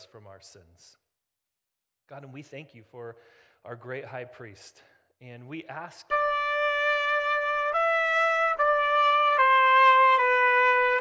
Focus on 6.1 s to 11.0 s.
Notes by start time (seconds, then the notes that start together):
6.10 D5
7.73 E5
8.57 D5
9.38 C5
10.18 B4